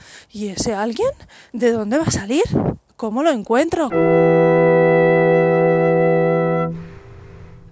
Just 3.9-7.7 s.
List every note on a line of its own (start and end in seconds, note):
3.90 6.72 E3
3.90 6.71 B3
3.90 6.72 G4
3.90 6.72 E5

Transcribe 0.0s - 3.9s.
¿Y ese alguien de dónde va a salir? ¿Cómo lo encuentro?